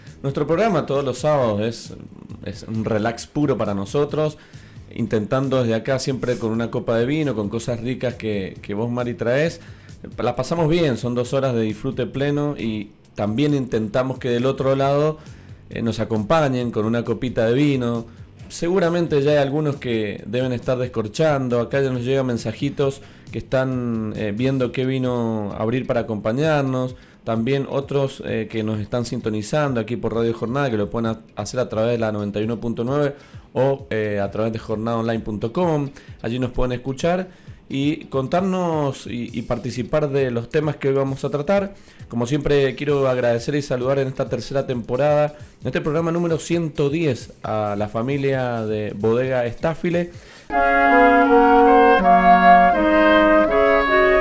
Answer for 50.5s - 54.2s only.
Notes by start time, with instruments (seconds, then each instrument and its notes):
50.50 clarinet C#4, bassoon C#4, oboe G#4, flute F5
50.88 bassoon B3
51.25 bassoon A#3, oboe A#4, flute F#5
51.66 oboe C5
51.98 bassoon F#3, clarinet A#3, oboe C#5, flute F5
52.72 bassoon G#3, clarinet D#4, oboe C5, flute D#5
53.45 bassoon C#3, clarinet G#4, oboe C#5, flute E5
53.87 clarinet F#4, flute D#5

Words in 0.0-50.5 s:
Nuestro programa todos los sábados es, es un relax puro para nosotros, intentando desde acá siempre con una copa de vino, con cosas ricas que, que vos Mari traes. La pasamos bien, son dos horas de disfrute pleno y también intentamos que del otro lado eh, nos acompañen con una copita de vino, seguramente ya hay algunos que deben estar descorchando. Acá ya nos llegan mensajitos que están eh, viendo qué vino abrir para acompañarnos. También otros eh, que nos están sintonizando aquí por Radio Jornada, que lo pueden hacer a través de la 91.9 o eh, a través de jornadaonline.com. Allí nos pueden escuchar y contarnos y, participar de los temas que hoy vamos a tratar. Como siempre quiero agradecer y saludar en esta tercera temporada, en este programa número 110, a la familia de Bodega Estáfile.